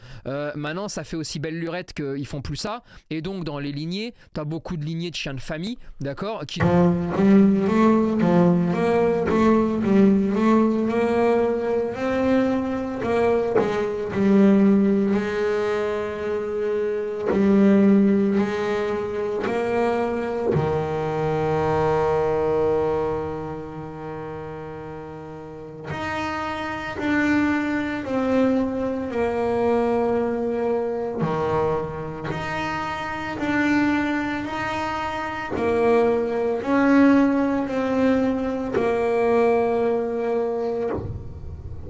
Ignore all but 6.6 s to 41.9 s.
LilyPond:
\new Staff \with { instrumentName = "double bass" } { \time 4/4 \tempo 4 = 56 f8 g8 a8 f8 ais8 a8 g8 a8 | ais4 c'4 ais8 gis8 g4 | gis2 g4 gis4 | ais4 dis2.~ |
dis2 dis'4 d'4 | c'4 ais2 dis4 | dis'4 d'4 dis'4 ais4 | cis'4 c'4 ais2 | }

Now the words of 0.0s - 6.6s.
euh, maintenant, ça fait aussi belle lurette qu'ils font plus ça. Et donc, dans les lignées, t'as beaucoup de lignées de chiens de famille, d'accord, qui